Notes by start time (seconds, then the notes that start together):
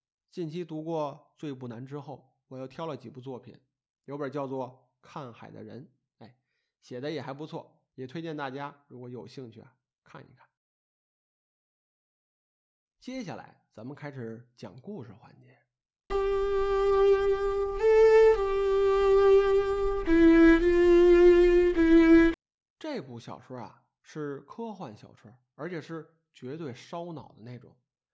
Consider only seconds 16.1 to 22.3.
16.10 G4
17.79 A4
18.35 G4
20.06 E4
20.61 F4
21.75 E4